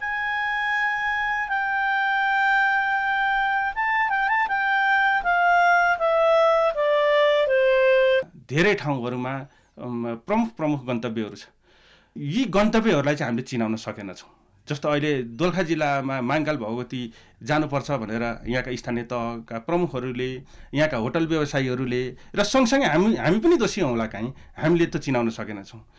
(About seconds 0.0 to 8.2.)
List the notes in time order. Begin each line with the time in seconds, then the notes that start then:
0.00 G#5
1.48 G5
3.74 A5
4.09 G5
4.28 A5
4.47 G5
5.23 F5
5.98 E5
6.74 D5
7.47 C5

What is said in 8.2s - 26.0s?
धेरै ठाउँहरूमा प्रमुख प्रमुख गन्तव्यहरू छ। यी गन्तव्यहरूलाई चाहिँ हामीले चिनाउन सकेनछौँ जस्तो अहिले दोलखा जिल्लामा माङ्गाल भगवती जानुपर्छ भनेर यहाँका स्थानीय तहका प्रमुखहरूले यहाँका होटल व्यवसायीहरूले र सँगसँगै हामी हामी पनि दोषी हौँला काहीँ हामीले त चिनाउन सकेनछौँ